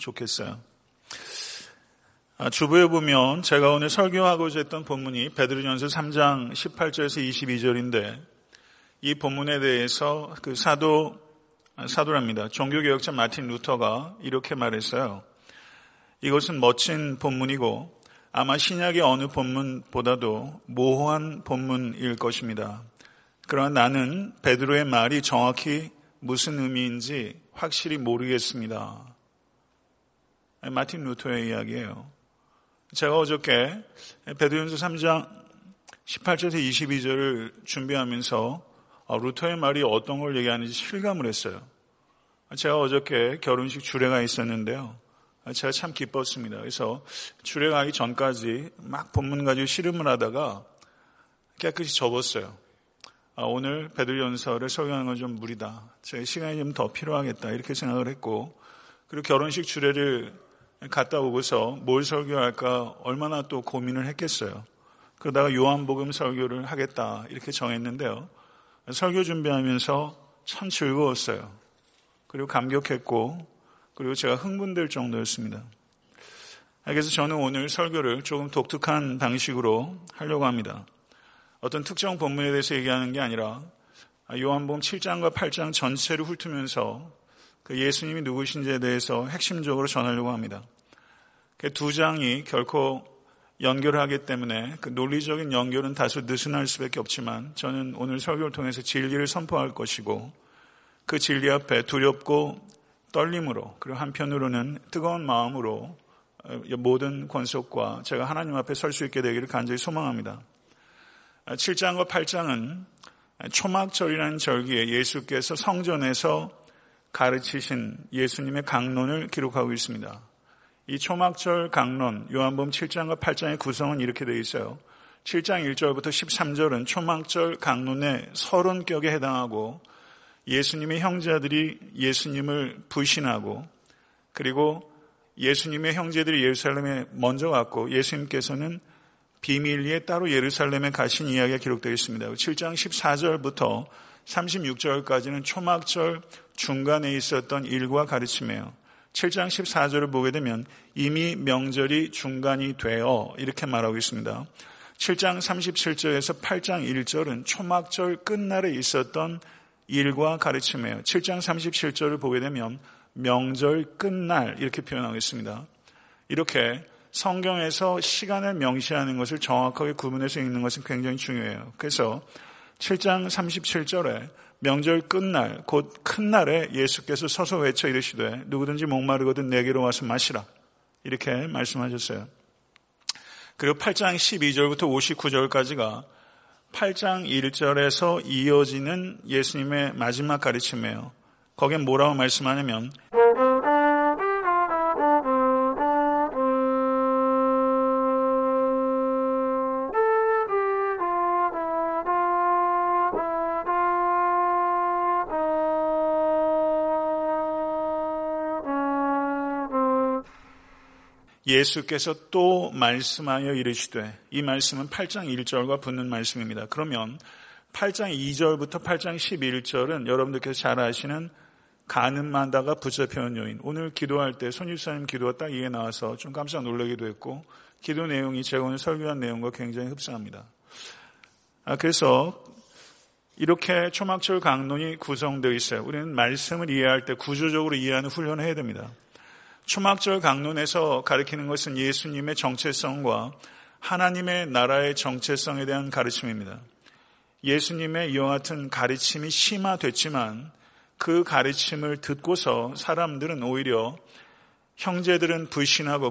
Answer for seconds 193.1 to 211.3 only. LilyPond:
\new Staff \with { instrumentName = "trombone" } { \time 4/4 \tempo 4 = 112 ais8 c'8 d'4 g'8 f'8 e'8 d'8 | c'4 d'4 c'2~ | c'1~ | c'8. a'4 g'4 f'4 e'16~ |
e'8. f'2 e'4 f'16~ | f'2~ f'8. dis'4~ dis'16~ | dis'1~ | dis'4 cis'2 c'4 | }